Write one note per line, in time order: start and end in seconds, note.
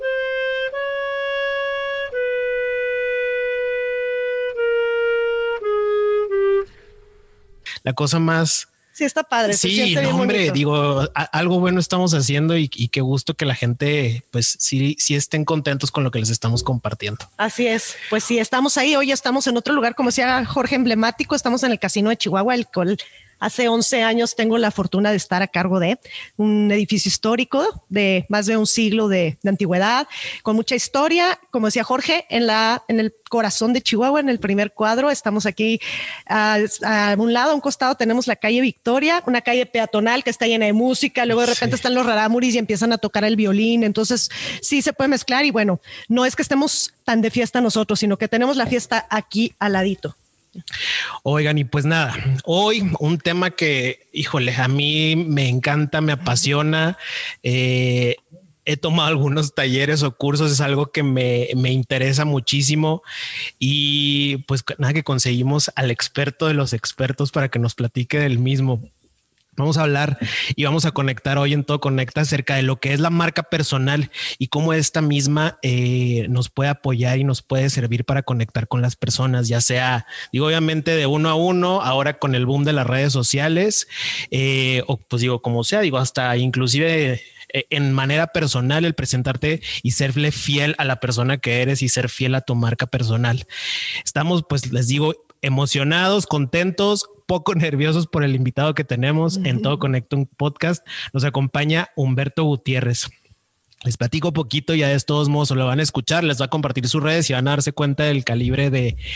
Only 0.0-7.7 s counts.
0.00 0.70 C5
0.72 2.11 C#5
2.12 4.54 B4
4.54 5.59 A#4
5.60 6.28 G#4
6.28 6.63 G4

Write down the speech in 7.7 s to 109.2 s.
la cosa más Sí, está padre. Sí, no, hombre, bonito. digo, a- algo bueno estamos haciendo y, y qué gusto que la gente, pues sí, sí estén contentos con lo que les estamos compartiendo. Así es. Pues sí, estamos ahí. Hoy estamos en otro lugar, como decía Jorge, emblemático. Estamos en el Casino de Chihuahua, el cual hace 11 años tengo la fortuna de estar a cargo de un edificio histórico de más de un siglo de, de antigüedad, con mucha historia. Como decía Jorge, en, la, en el corazón de Chihuahua, en el primer cuadro, estamos aquí a, a un lado, a un costado tenemos la calle Victoria, una calle peatonal que está llena de música. Luego de repente Sí. están los rarámuris y empiezan a tocar el violín. Entonces sí se puede mezclar y bueno, no es que estemos tan de fiesta nosotros, sino que tenemos la fiesta aquí al ladito. Oigan, y pues nada, hoy un tema que, híjole, a mí me encanta, me apasiona. eh, he tomado algunos talleres o cursos, es algo que me, me interesa muchísimo y pues nada que conseguimos al experto de los expertos para que nos platique del mismo. Vamos a hablar y vamos a conectar hoy en Todo Conecta acerca de lo que es la marca personal y cómo esta misma eh, nos puede apoyar y nos puede servir para conectar con las personas, ya sea, digo, obviamente de uno a uno, ahora con el boom de las redes sociales, eh, o pues digo, como sea, digo, hasta inclusive eh, en manera personal el presentarte y serle fiel a la persona que eres y ser fiel a tu marca personal. Estamos, pues les digo, emocionados, contentos, poco nerviosos por el invitado que tenemos en Todo Conecta un podcast. Nos acompaña Humberto Gutiérrez. Les platico poquito, ya de todos modos lo van a escuchar, les va a compartir sus redes y van a darse cuenta del calibre de,